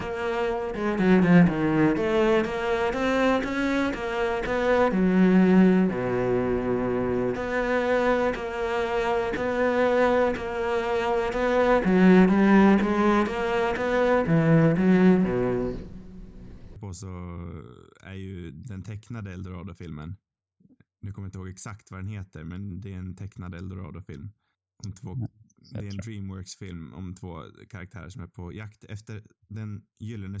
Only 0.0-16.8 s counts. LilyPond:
\new Staff \with { instrumentName = "cello" } { \time 4/4 \tempo 4 = 122 ais4. gis8 fis8 f8 dis4 | a4 ais4 c'4 cis'4 | ais4 b4 fis2 | b,2. b4~ |
b4 ais2 b4~ | b4 ais2 b4 | fis4 g4 gis4 ais4 | b4 e4 fis4 b,4 | }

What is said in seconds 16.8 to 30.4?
på så är ju den tecknade Eldorado-filmen. Nu kommer jag inte ihåg exakt vad den heter, men det är en tecknad Eldorado-film. Om två, det är en Dreamworks-film om två karaktärer som är på jakt efter den gyllene